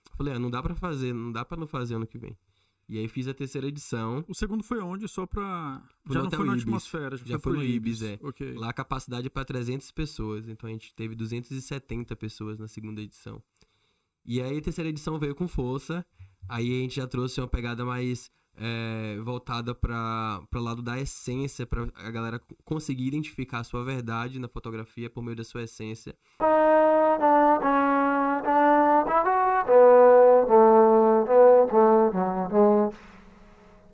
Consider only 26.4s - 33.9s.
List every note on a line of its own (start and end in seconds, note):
26.40 27.19 D#4
27.19 27.60 D4
27.62 28.43 C#4
28.44 29.05 D4
29.07 29.24 E4
29.24 29.65 F#4
29.67 30.47 B3
30.47 31.26 A3
31.26 31.67 B3
31.71 32.12 A3
32.12 32.50 F#3
32.50 32.91 G#3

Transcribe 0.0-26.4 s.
Falei, ah, não dá pra fazer, não dá pra não fazer ano que vem. E aí fiz a terceira edição. O segundo foi onde? Só pra. Foi já não foi na Ibis. atmosfera, já, Já foi foi no Ibis, é. Ok. Lá a capacidade é para 300 pessoas, então a gente teve 270 pessoas na segunda edição. E aí a terceira edição veio com força, aí a gente já trouxe uma pegada mais é, voltada para o lado da essência, para a galera conseguir identificar a sua verdade na fotografia por meio da sua essência.